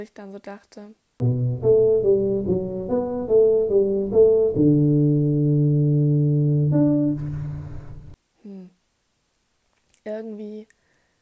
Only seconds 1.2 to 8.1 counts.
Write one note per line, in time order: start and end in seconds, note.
1.20 1.62 B2
1.62 2.02 A3
2.02 2.44 G3
2.47 2.88 F#3
2.88 3.28 B3
3.28 3.69 A3
3.69 4.10 G3
4.12 4.53 A3
4.55 6.71 D3
6.71 7.13 D4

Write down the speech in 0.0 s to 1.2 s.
sich dann so dachte,